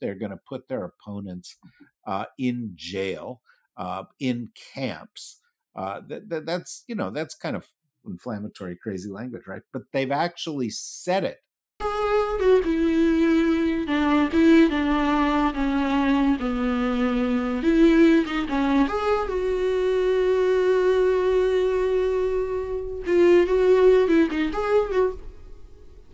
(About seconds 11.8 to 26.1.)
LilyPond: \new Staff \with { instrumentName = "viola" } { \time 4/4 \tempo 4 = 144 gis'4. fis'8 e'2~ | e'4 d'4 e'4 d'4~ | d'4 cis'2 b4~ | b2 e'4. dis'8 |
cis'4 gis'4 fis'2~ | fis'1~ | fis'2. f'4 | fis'4. e'8 dis'8 gis'4 fis'8 | }